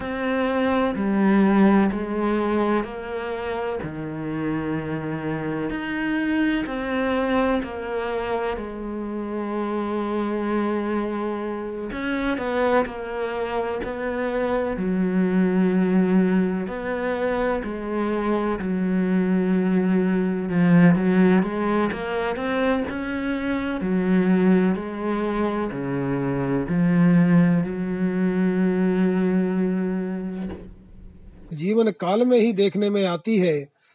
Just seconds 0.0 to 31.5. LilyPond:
\new Staff \with { instrumentName = "cello" } { \time 4/4 \tempo 4 = 63 c'4 g4 gis4 ais4 | dis2 dis'4 c'4 | ais4 gis2.~ | gis8 cis'8 b8 ais4 b4 fis8~ |
fis4. b4 gis4 fis8~ | fis4. f8 fis8 gis8 ais8 c'8 | cis'4 fis4 gis4 cis4 | f4 fis2. | }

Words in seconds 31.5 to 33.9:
जीवन काल में ही देखने में आती है।